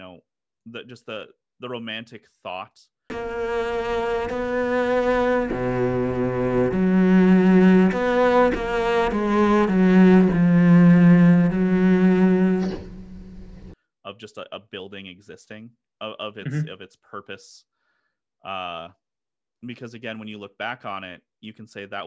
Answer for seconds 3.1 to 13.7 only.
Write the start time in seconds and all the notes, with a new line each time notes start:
3.10 A#3
4.29 B3
5.52 B2
6.71 F#3
7.91 B3
8.54 A#3
9.11 G#3
9.68 F#3
10.33 F3
11.50 F#3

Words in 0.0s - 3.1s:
know, the just the the romantic thought